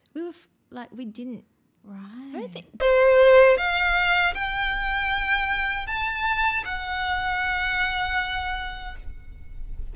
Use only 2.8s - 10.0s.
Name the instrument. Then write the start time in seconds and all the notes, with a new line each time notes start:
violin
2.80 C5
3.57 F5
4.34 G5
5.86 A5
6.64 F#5